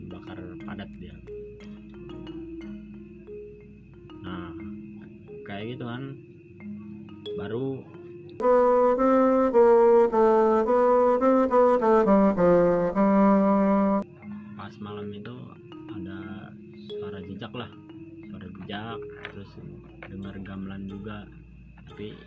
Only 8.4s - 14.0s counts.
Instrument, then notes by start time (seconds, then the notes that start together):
bassoon
8.40 B3
8.96 C4
9.52 A#3
10.11 A3
10.65 B3
11.19 C4
11.50 B3
11.80 A3
12.05 G3
12.36 F3
12.94 G3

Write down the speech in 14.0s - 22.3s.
pas malam itu ada suara jejak lah. Suara jejak terus dengar gamelan juga. Tapi